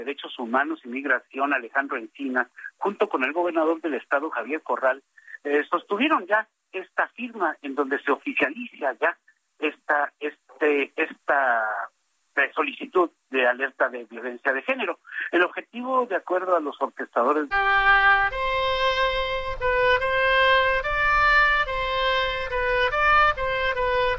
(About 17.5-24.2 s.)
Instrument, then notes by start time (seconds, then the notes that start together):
oboe
17.50 G4
18.31 C5
19.60 B4
20.00 C5
20.83 D5
21.66 C5
22.50 B4
22.91 D5
23.36 C5
23.75 B4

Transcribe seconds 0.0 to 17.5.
Derechos Humanos y Migración, Alejandro Encinas, junto con el gobernador del estado, Javier Corral, eh, sostuvieron ya esta firma en donde se oficializa ya esta, este, esta solicitud de alerta de violencia de género. El objetivo, de acuerdo a los orquestadores